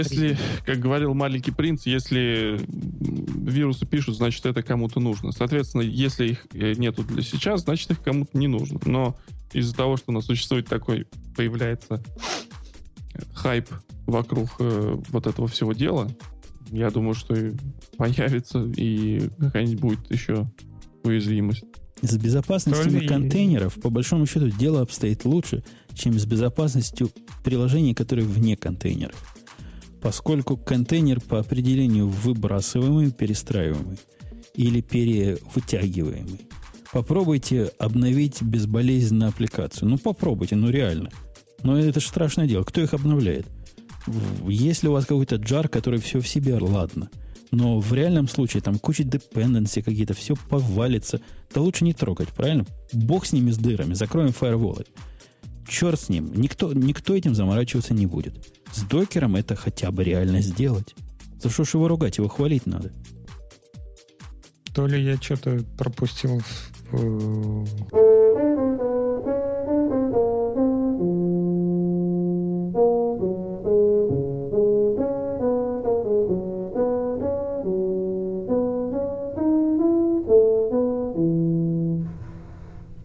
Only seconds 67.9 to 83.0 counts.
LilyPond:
\new Staff \with { instrumentName = "tuba" } { \time 4/4 \tempo 4 = 136 a4 d'8 c'8 b4 cis'4 | d'8 c'8 ais4 c'4 f4~ | f2. ais4 | fis4 gis4 cis4 gis4 |
cis'4 b4 ais8 gis8 fis4 | b4 cis'4 fis2 | b4 cis'4 dis'4 e'4 | a4 b4 e2 | }